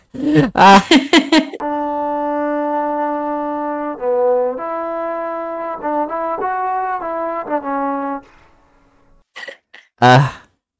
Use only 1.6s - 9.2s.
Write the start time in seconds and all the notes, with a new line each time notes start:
1.60 D4
3.98 B3
4.57 E4
5.81 D4
6.08 E4
6.40 F#4
7.00 E4
7.46 D4
7.61 C#4